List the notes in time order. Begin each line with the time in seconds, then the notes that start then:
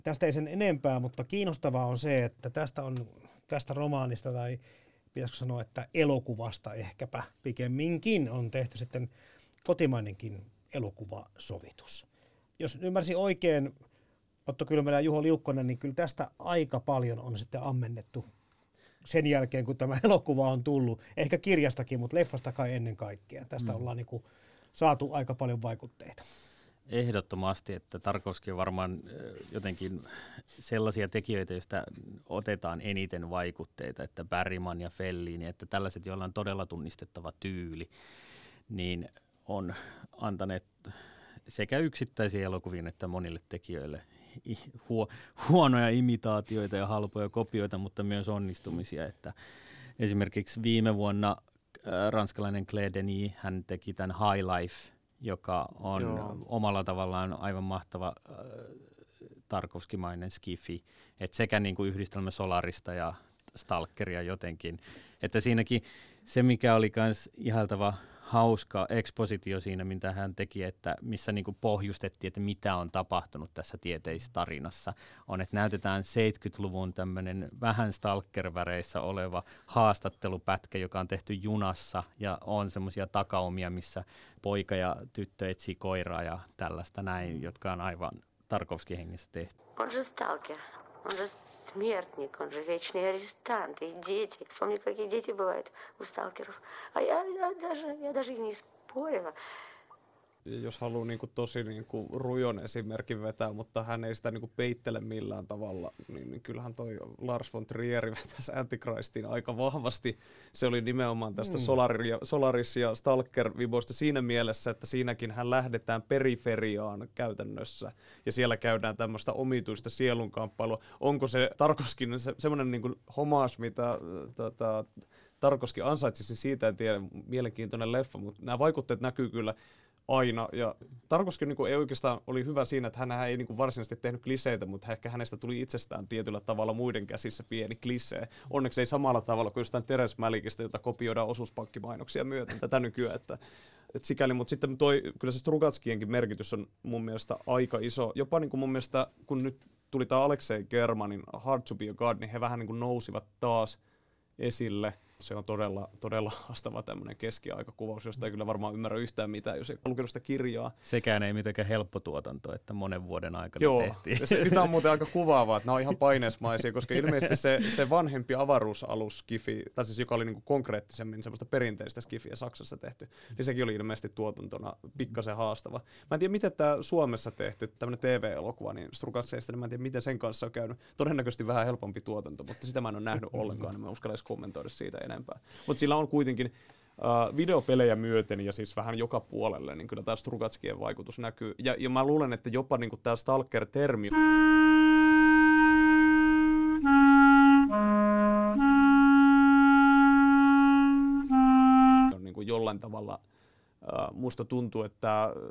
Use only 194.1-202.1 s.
194.11 D#4
196.81 C#4
197.67 G#3
198.55 C#4
201.27 C4